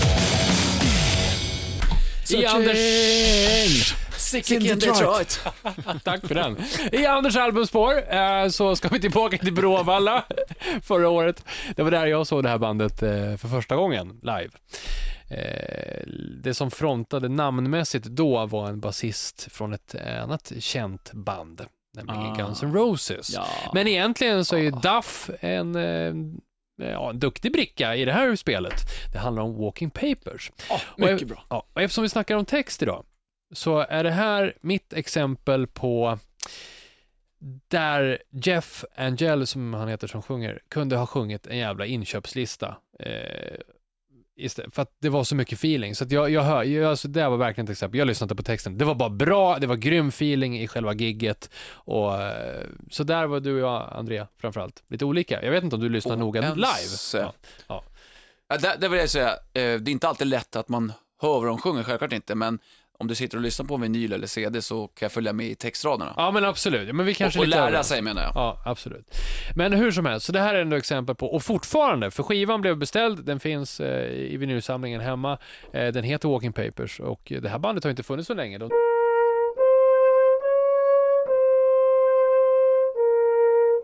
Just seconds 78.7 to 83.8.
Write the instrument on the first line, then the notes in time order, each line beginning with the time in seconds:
horn
78.70 A#4
79.56 C5
80.40 C#5
81.26 C5
82.95 A#4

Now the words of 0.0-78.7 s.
I Anders... Sicken Detroit. Tack för den. I Anders albumspår eh, så ska vi tillbaka till Bråvalla förra året. Det var där jag såg det här bandet eh, för första gången live. Eh, det som frontade namnmässigt då var en basist från ett annat känt band, nämligen Ah. Guns N' Roses. Ja. Men egentligen så är ju Duff en, eh, ja, en duktig bricka i det här spelet. Det handlar om Walking Papers. mycket och, bra. Ja, och eftersom vi snackar om text idag, så är det här mitt exempel på där Jeff Angel, som han heter som sjunger, kunde ha sjungit en jävla inköpslista. Eh, istället, för att det var så mycket feeling. Så att jag, jag hör, jag, alltså, det var verkligen ett exempel. Jag lyssnade inte på texten. Det var bara bra, det var grym feeling i själva gigget. Och, eh, så där var du och jag, Andrea, framförallt, lite olika. Jag vet inte om du lyssnar noga live. Ja. Ja. Ja, det, det vill jag säga, eh, det är inte alltid lätt att man hör vad de sjunger, självklart inte, men om du sitter och lyssnar på vinyl eller CD så kan jag följa med i textraderna. ja, men absolut. Ja, Men vi kanske och, lära sig menar jag. Ja, absolut. Men hur som helst, så det här är ändå exempel på, och fortfarande, för skivan blev beställd, den finns eh, i vinylsamlingen hemma, eh, den heter Walking Papers och det här bandet har inte funnits så länge, de